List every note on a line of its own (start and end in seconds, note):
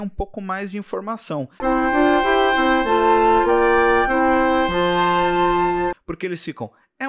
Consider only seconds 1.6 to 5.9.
1.60 1.91 C4
1.60 1.92 E4
1.60 3.47 C5
1.60 2.84 G5
1.91 2.22 D4
1.91 2.23 F4
2.23 2.54 E4
2.23 2.53 G4
2.53 2.84 C4
2.53 2.84 E4
2.84 3.43 A3
2.84 4.08 F4
2.84 3.46 A5
3.43 4.05 A#3
3.43 4.08 D5
3.43 4.70 G5
4.06 4.67 C4
4.06 4.70 E4
4.06 5.93 C5
4.67 5.91 F3
4.67 5.93 F4
4.67 5.93 A5